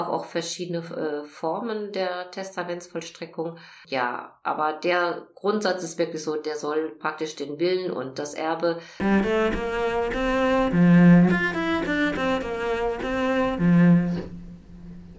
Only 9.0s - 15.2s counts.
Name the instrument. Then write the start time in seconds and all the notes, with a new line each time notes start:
cello
9.00 G3
9.23 A3
9.53 A#3
10.14 C4
10.71 F3
11.30 F4
11.54 E4
11.85 D4
12.16 C4
12.41 A#3
13.02 C4
13.58 F3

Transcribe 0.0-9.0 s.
auch, auch verschiedene äh, Formen der Testamentsvollstreckung. Ja, aber der Grundsatz ist wirklich so, der soll praktisch den Willen und das Erbe